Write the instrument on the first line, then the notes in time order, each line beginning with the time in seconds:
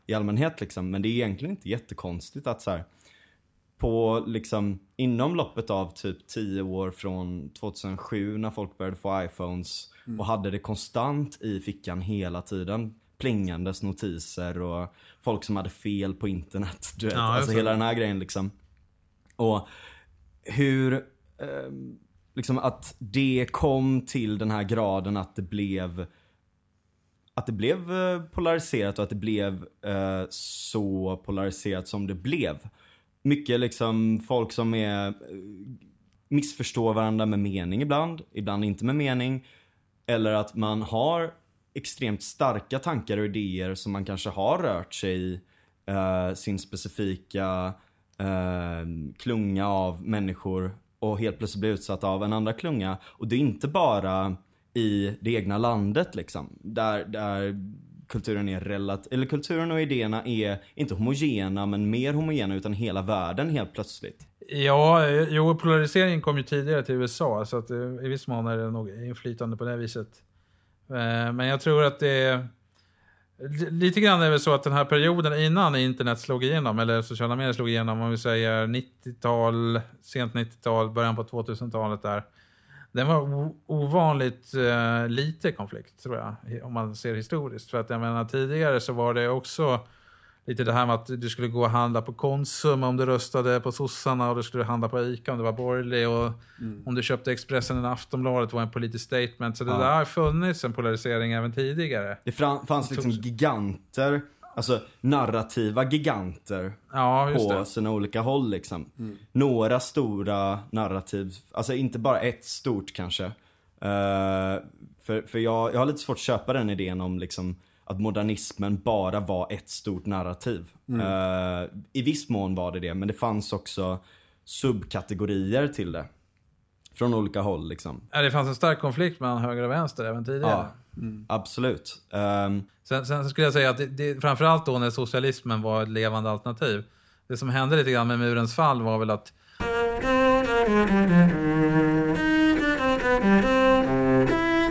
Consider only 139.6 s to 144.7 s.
cello
139.60 A#3
140.02 C4
140.45 A#3
140.66 G#3
140.88 G3
141.08 F3
141.31 D#3
142.15 D#4
142.59 D4
142.78 C4
143.01 B3
143.21 G3
143.42 C4
143.85 C3
144.29 E4